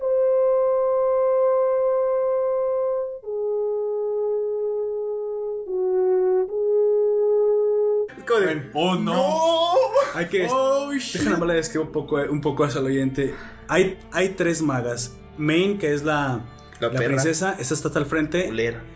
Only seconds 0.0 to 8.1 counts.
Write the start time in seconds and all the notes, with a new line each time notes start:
0.00 C5
3.23 G#4
5.66 F#4
6.48 G#4